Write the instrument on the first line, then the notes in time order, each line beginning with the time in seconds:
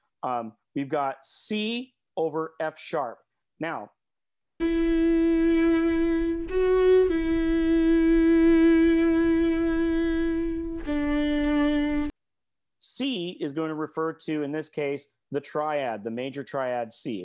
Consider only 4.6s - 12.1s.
viola
4.60 E4
6.49 F#4
7.09 E4
10.86 D4